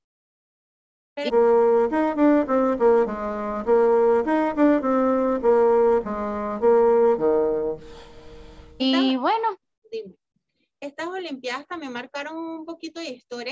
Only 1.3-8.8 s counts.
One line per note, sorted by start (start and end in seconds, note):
1.30 1.89 A#3
1.90 2.16 D#4
2.16 2.45 D4
2.47 2.76 C4
2.79 3.05 A#3
3.05 3.64 G#3
3.65 4.24 A#3
4.25 4.54 D#4
4.55 4.81 D4
4.81 5.40 C4
5.42 6.01 A#3
6.04 6.60 G#3
6.60 7.17 A#3
7.17 7.76 D#3